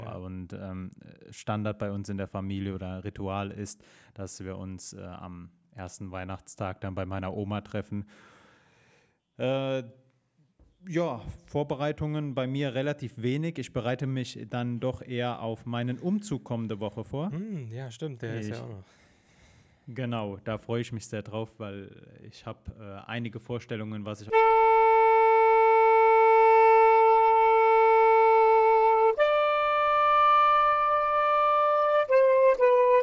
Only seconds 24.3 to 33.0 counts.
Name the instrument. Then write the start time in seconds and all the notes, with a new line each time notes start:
saxophone
24.30 A4
29.17 D5
32.08 C5
32.57 B4